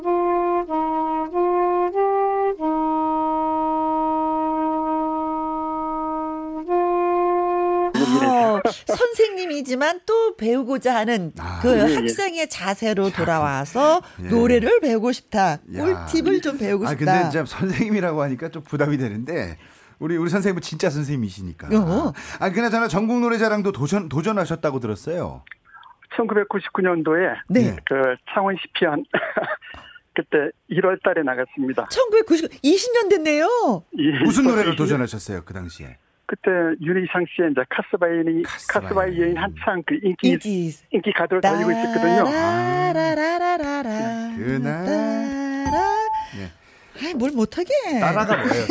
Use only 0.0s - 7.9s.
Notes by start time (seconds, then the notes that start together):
0.00 F4
0.65 D#4
1.29 F4
1.90 G4
2.54 D#4
6.64 F4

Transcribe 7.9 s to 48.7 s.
아, 선생님이지만 또 배우고자 하는 아, 그 예, 예. 학생의 자세로 돌아와서 예. 노래를 배우고 싶다. 야. 꿀팁을 좀 배우고 아 싶다. 근데 이제 선생님이라고 하니까 좀 부담이 되는데 우리 우리 선생님은 진짜 선생님이시니까. 어. 아 그나저나 전국 노래자랑도 도전 도전하셨다고 들었어요. 1999년도에 네. 그 창원 시피안 그때 1월 달에 나갔습니다. 1990 20년 됐네요. 이- 무슨 노래를 이- 도전하셨어요 그 당시에? 그때 윤희상 씨의 이제 카스바이니 카스바이. 여인 한창 그 인기 인기 인기 가도를 달리고 있었거든요. 따라라라라라. 그날. 따라. 예. 아이, 뭘 못하게. 따라가 뭐예요?